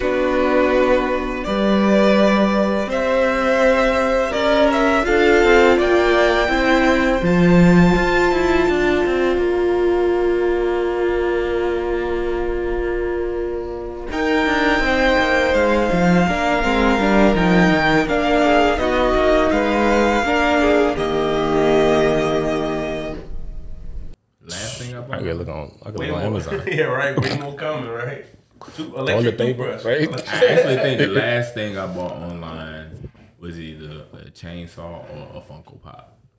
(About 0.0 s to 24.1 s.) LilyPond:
<<
  \new Staff \with { instrumentName = "violin" } { \time 4/4 \tempo 4 = 83 b'2 d''2 | e''2 d''8 e''8 f''4 | g''2 a''2~ | a''4 ais''2.~ |
ais''2.~ ais''8 g''8~ | g''4. f''2~ f''8 | g''4 f''4 dis''4 f''4~ | f''4 dis''2. | }
  \new Staff \with { instrumentName = "violin" } { \time 4/4 fis'2 b'2 | c''2 ais'4 a'4 | d''4 c''2. | d''1~ |
d''2.~ d''8 ais'8~ | ais'8 c''2 ais'4.~ | ais'4. gis'8 fis'4 b'4 | ais'8 gis'8 g'2. | }
  \new Staff \with { instrumentName = "viola" } { \time 4/4 d'2 g'2~ | g'2. f'4~ | f'4 e'4 f'2~ | f'1~ |
f'2.~ f'8 dis'8~ | dis'2~ dis'8 d'8 c'8 d'8 | dis'4 d'4 dis'2 | d'4 ais2. | }
  \new Staff \with { instrumentName = "cello" } { \time 4/4 b2 g2 | c'2 cis'4 d'8 c'8 | ais4 c'4 f4 f'8 e'8 | d'8 c'8 ais2.~ |
ais2.~ ais8 dis'8 | d'8 c'8 ais8 gis8 f8 ais8 gis8 g8 | f8 dis8 ais4 b8 ais8 gis4 | ais4 dis2. | }
>>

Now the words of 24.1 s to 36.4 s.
Last thing I I bought. could look on I could Way look on more. Amazon. yeah, right. Way more coming, right? Two, Toilet electric paper, toothbrush. right? I actually think the last thing I bought online was either a chainsaw or a Funko Pop.